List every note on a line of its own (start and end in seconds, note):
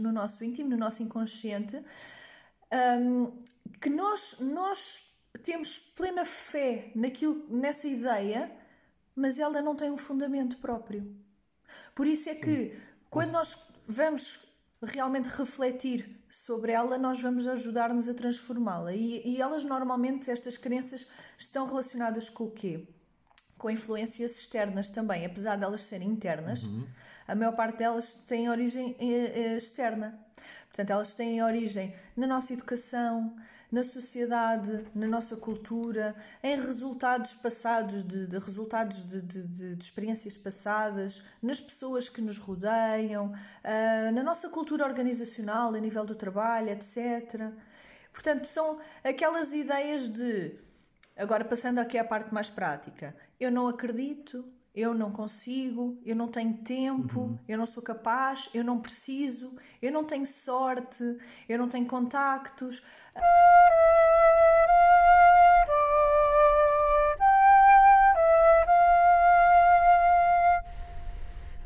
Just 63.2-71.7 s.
63.20 63.69 F5
63.69 64.66 E5
64.66 65.65 F5
65.67 67.15 D5
67.19 68.15 G5
68.15 68.64 E5
68.66 70.64 F5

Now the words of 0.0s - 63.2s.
no nosso íntimo, no nosso inconsciente. Um, que nós, nós temos plena fé naquilo, nessa ideia, mas ela não tem um fundamento próprio. Por isso é que, Sim. quando nós vamos realmente refletir sobre ela, nós vamos ajudar-nos a transformá-la. E, e, elas, normalmente, estas crenças estão relacionadas com o quê? Com influências externas também, apesar de elas serem internas, uhum. a maior parte delas tem origem eh, eh, externa. Portanto, elas têm origem na nossa educação, na sociedade, na nossa cultura, em resultados passados, de, de resultados de, de, de, experiências passadas, nas pessoas que nos rodeiam, uh, na nossa cultura organizacional, a nível do trabalho, etc. Portanto, são aquelas ideias de. Agora, passando aqui à parte mais prática, eu não acredito, eu não consigo, eu não tenho tempo, uhum. eu não sou capaz, eu não preciso, eu não tenho sorte, eu não tenho contactos,